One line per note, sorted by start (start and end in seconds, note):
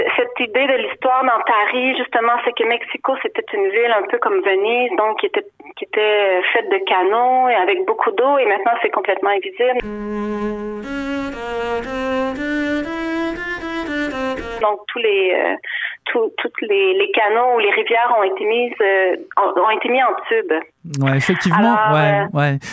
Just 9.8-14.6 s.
9.82 10.83 G#3
10.83 11.33 C#4
11.33 11.83 A#3
11.85 12.35 C4
12.36 12.84 D4
12.84 13.35 E4
13.36 13.61 F4
13.61 13.86 E4
13.86 14.11 D4
14.11 14.36 C4
14.39 14.61 A#3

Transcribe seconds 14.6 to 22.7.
Donc tous les euh, les, les, canaux ou les rivières ont été mises euh, ont, été mis en tube. Ouais, effectivement, ouais, euh,